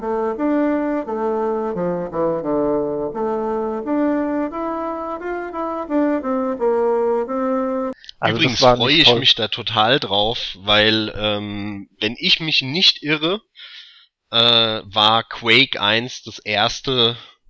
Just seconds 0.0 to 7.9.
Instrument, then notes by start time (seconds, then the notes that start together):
bassoon
0.00 A3
0.37 D4
1.06 A3
1.74 F3
2.11 E3
2.41 D3
3.13 A3
3.84 D4
4.50 E4
5.19 F4
5.52 E4
5.88 D4
6.22 C4
6.58 A#3
7.26 C4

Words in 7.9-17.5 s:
Also Übrigens freue ich mich da total drauf, weil ähm, wenn ich mich nicht irre, äh, war Quake 1 das erste,